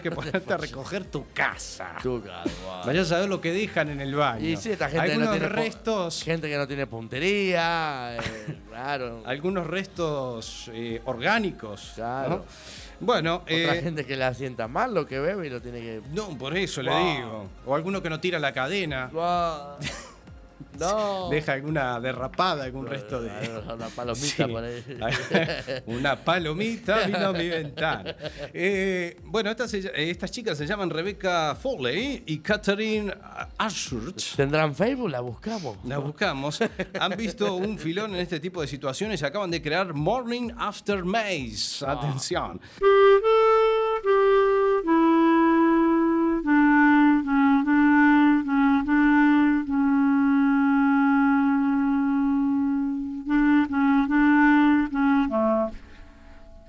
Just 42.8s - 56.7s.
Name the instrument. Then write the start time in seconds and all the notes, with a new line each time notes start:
clarinet
42.81 G4
43.20 A4
44.03 G4
44.83 E4
46.43 D4
47.23 C#4
47.63 D4
48.44 C#4
48.84 D4
49.64 C#4
53.26 D4
53.68 C#4
54.07 D4
54.90 C#4
55.28 A3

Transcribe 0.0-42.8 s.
que ponerte a recoger tu casa. Tu casa, guau. Vaya a saber lo que dejan en el baño. Y sí, esta gente que Algunos no tiene restos. Gente que no tiene puntería, eh, claro. Algunos restos eh, orgánicos. Claro. ¿no? Bueno, Otra eh, gente que le sienta mal lo que bebe y lo tiene que. no, por eso le Wow. digo. O alguno que no tira la cadena. Guau. No. Deja alguna derrapada, algún resto de. Una palomita Sí. por ahí. Una palomita vino a mi ventana. Eh, bueno, estas, eh, estas chicas se llaman Rebecca Foley y Catherine Ashurch. ¿Tendrán Facebook? La buscamos. La buscamos. Han visto un filón en este tipo de situaciones y acaban de crear Morning After Maze. Atención.